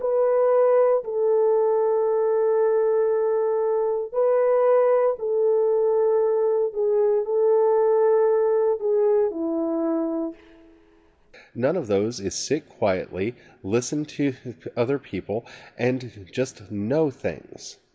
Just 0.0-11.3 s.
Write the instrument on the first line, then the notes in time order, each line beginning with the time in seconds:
horn
0.00 B4
1.03 A4
4.12 B4
5.18 A4
6.73 G#4
7.25 A4
8.79 G#4
9.31 E4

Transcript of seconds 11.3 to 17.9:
None of those is sit quietly, listen to other people, and just know things.